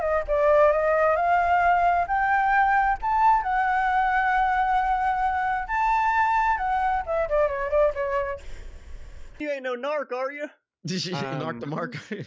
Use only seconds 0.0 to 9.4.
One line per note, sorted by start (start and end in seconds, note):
0.00 0.23 D#5
0.27 0.72 D5
0.72 1.15 D#5
1.15 2.06 F5
2.07 2.97 G5
3.01 3.42 A5
3.42 5.67 F#5
5.67 6.57 A5
6.57 7.02 F#5
7.06 7.28 E5
7.28 7.47 D5
7.47 7.70 C#5
7.70 7.92 D5
7.94 8.39 C#5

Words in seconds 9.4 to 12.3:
You ain't no narc, are you? Did you Um, mark the mark?